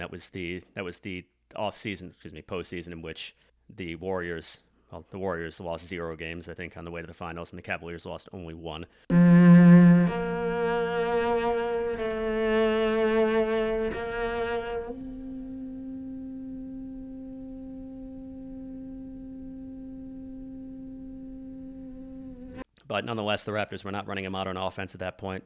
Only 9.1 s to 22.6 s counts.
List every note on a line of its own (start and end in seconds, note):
9.10 10.07 F3
10.07 11.98 A#3
11.98 13.91 A3
13.92 14.89 A#3
14.89 22.62 C4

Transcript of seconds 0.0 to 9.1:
That was the that was the off season, excuse me, postseason in which the Warriors, well, the Warriors lost zero games, I think, on the way to the finals, and the Cavaliers lost only one.